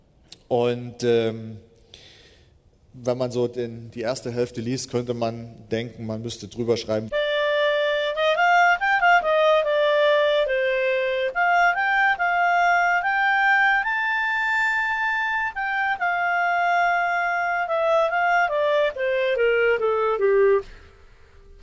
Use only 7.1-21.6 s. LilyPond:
\new Staff \with { instrumentName = "clarinet" } { \time 4/4 \tempo 4 = 142 d''2~ d''8 dis''8 f''4 | g''8 f''8 dis''4 d''2 | c''2 f''4 g''4 | f''2 g''2 |
a''1 | g''4 f''2.~ | f''4 e''4 f''4 d''4 | c''4 ais'4 a'4 g'4 | }